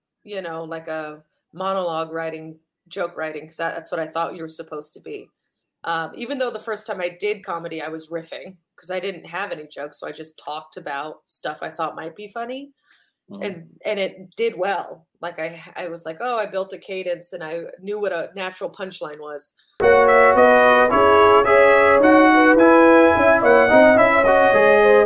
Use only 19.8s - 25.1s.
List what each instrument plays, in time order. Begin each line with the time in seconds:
19.80 tuba A#3, trombone F#4, horn C#5, trumpet F#5
20.07 trumpet E5
20.34 tuba B3, horn B4, trumpet D#5
20.89 tuba C#4, trombone E4, horn G#4, trumpet C#5
21.44 trombone G#4, horn C#5, trumpet E5
22.00 tuba D#4, trombone F#4, trumpet F#5
22.33 horn B4
22.55 tuba E4, trombone E4, trumpet G#5
23.15 tuba C#4, horn E5
23.42 tuba A#3, horn C#5, trumpet F#5
23.67 tuba C4, trombone D#4, horn D#5
23.96 tuba C#4, trombone E4, trumpet E5
24.12 horn C#5
24.24 trombone F#4, trumpet D#5
24.53 tuba G#3, trombone G#4
24.82 horn C5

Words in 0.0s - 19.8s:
you know, like a monologue writing, joke writing, because that, that's what I thought you were supposed to be. Um, even though the first time I did comedy, I was riffing because I didn't have any jokes, so I just talked about stuff I thought might be funny, Mhm. and and it did well. Like I I was like, oh, I built a cadence and I knew what a natural punchline was,